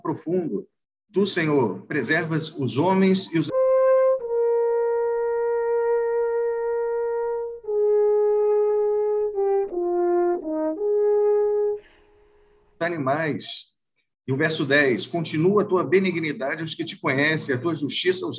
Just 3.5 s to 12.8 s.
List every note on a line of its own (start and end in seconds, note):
3.50 4.19 C5
4.20 7.63 A#4
7.63 9.33 G#4
9.33 9.68 G4
9.71 10.40 F4
10.42 10.76 D#4
10.76 11.79 G#4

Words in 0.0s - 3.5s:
profundo. Tu, Senhor, preservas os homens e os